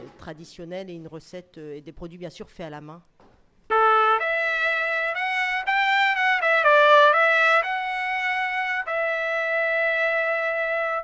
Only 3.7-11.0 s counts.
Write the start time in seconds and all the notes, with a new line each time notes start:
3.70 A4
4.19 E5
5.15 F#5
5.66 G5
6.15 F#5
6.41 E5
6.64 D5
7.13 E5
7.62 F#5
8.86 E5